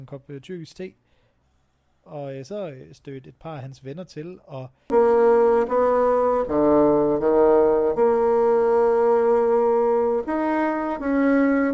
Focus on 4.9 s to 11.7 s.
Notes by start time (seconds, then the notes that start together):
4.90 A#3
5.68 B3
6.47 D3
7.19 D#3
7.95 A#3
10.26 D#4
10.99 C#4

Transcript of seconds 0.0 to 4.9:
en kop øh, tyrkisk te, og øh, så øh, stødte et par af hans venner til, og